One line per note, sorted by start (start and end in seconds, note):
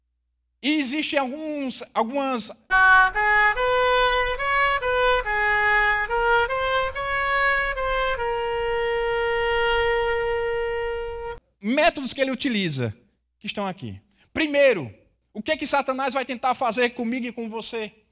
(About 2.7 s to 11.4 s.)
2.70 3.10 F#4
3.14 3.55 G#4
3.55 4.38 B4
4.38 4.80 C#5
4.81 5.23 B4
5.24 6.08 G#4
6.08 6.48 A#4
6.48 6.90 C5
6.94 7.75 C#5
7.75 8.17 C5
8.17 11.34 A#4